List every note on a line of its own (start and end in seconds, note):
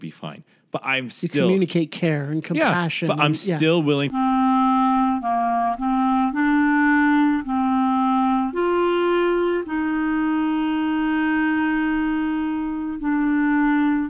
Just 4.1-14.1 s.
4.10 5.21 C4
5.21 5.76 A#3
5.77 6.32 C4
6.32 7.43 D4
7.44 8.52 C4
8.52 9.64 F4
9.66 12.99 D#4
12.99 14.09 D4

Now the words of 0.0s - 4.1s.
be fine. But I'm You still communicate care and compassion. yeah, but I'm and- yeah. still willing